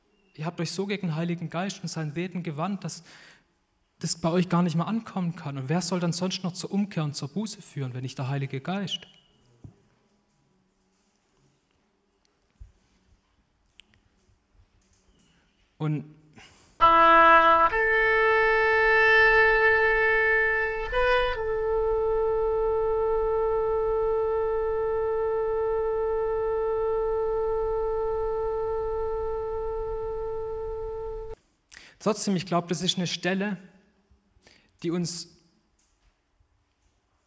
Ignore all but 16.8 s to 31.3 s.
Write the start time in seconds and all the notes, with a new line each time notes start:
16.80 E4
17.71 A4
20.92 B4
21.36 A4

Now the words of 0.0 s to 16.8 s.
Ihr habt euch so gegen den Heiligen Geist und sein Reden gewandt, dass das bei euch gar nicht mehr ankommen kann. Und wer soll dann sonst noch zur Umkehr und zur Buße führen, wenn nicht der Heilige Geist? Und